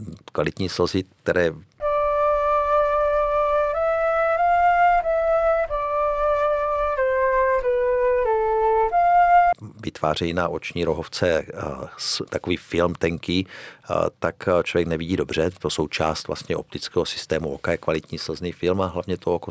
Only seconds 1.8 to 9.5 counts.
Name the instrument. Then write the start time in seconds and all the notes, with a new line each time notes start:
flute
1.80 D5
3.73 E5
4.37 F5
5.02 E5
5.69 D5
6.96 C5
7.62 B4
8.25 A4
8.91 F5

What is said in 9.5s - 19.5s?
vytvářejí na oční rohovce takový film tenký, tak člověk nevidí dobře. To jsou část vlastně optického systému oka, je kvalitní slzný film a hlavně to oko